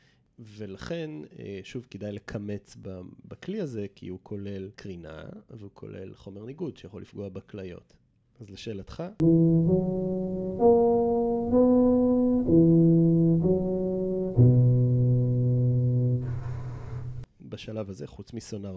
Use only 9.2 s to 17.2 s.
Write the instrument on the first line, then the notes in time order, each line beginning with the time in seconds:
tuba
9.20 E3
9.66 F#3
10.59 A#3
11.51 B3
12.47 E3
13.42 F#3
14.36 B2